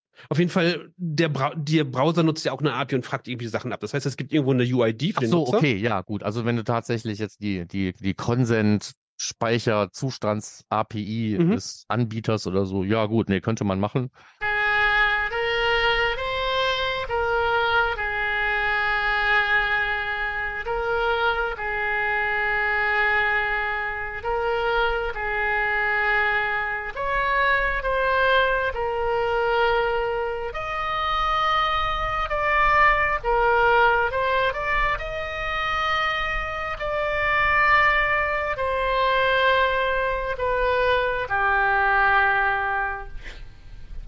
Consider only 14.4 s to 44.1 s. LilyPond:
\new Staff \with { instrumentName = "oboe" } { \time 4/4 \tempo 4 = 67 gis'4 ais'4 c''4 ais'4 | gis'2. ais'4 | gis'2. ais'4 | gis'2 cis''4 c''4 |
ais'2 dis''2 | d''4 ais'4 c''8 d''8 dis''4~ | dis''4 d''2 c''4~ | c''4 b'4 g'2 | }